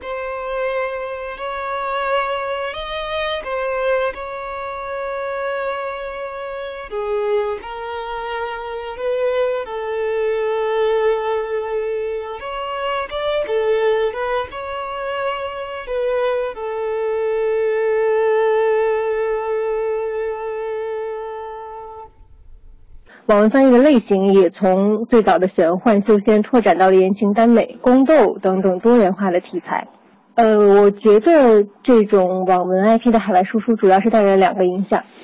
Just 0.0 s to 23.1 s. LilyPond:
\new Staff \with { instrumentName = "violin" } { \time 4/4 \tempo 4 = 87 c''2 cis''2 | dis''4 c''4 cis''2~ | cis''2 gis'4 ais'4~ | ais'4 b'4 a'2~ |
a'2 cis''4 d''8 a'8~ | a'8 b'8 cis''2 b'4 | a'1~ | a'1 | }